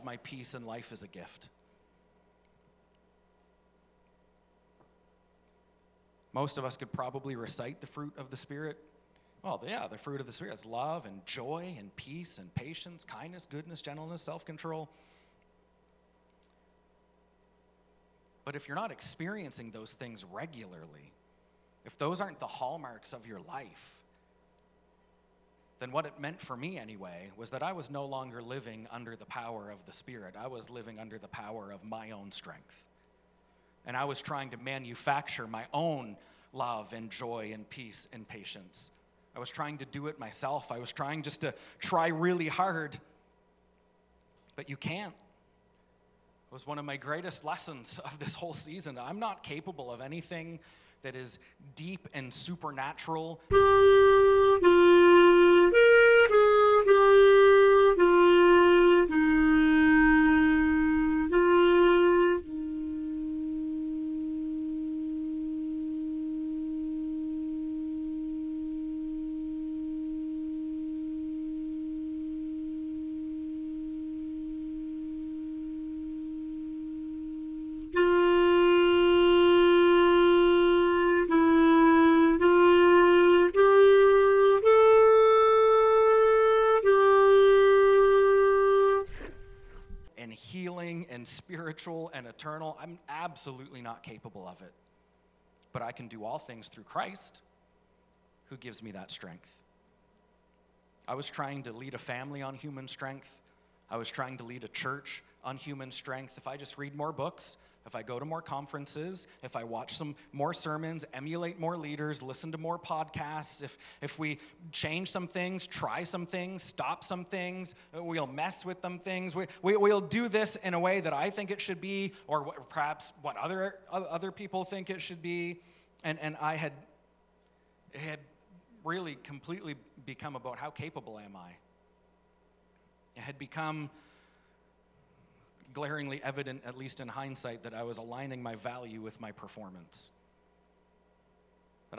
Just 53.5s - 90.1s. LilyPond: \new Staff \with { instrumentName = "clarinet" } { \time 4/4 \tempo 4 = 54 g'4 f'4 ais'8 gis'8 g'4 | f'4 dis'2 f'4 | dis'1~ | dis'1~ |
dis'1~ | dis'2 f'2~ | f'4 e'4 f'4 g'4 | a'2 g'2 | }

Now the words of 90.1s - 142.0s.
and healing and spiritual and eternal. I'm absolutely not capable of it. But I can do all things through Christ who gives me that strength. I was trying to lead a family on human strength. I was trying to lead a church on human strength if I just read more books, if I go to more conferences, if I watch some more sermons, emulate more leaders, listen to more podcasts, if, if we change some things, try some things, stop some things, we'll mess with them things, we, we, we'll do this in a way that I think it should be, or what, perhaps what other, other people think it should be. And, and I had, had really completely become about how capable am I. It had become glaringly evident, at least in hindsight, that I was aligning my value with my performance. That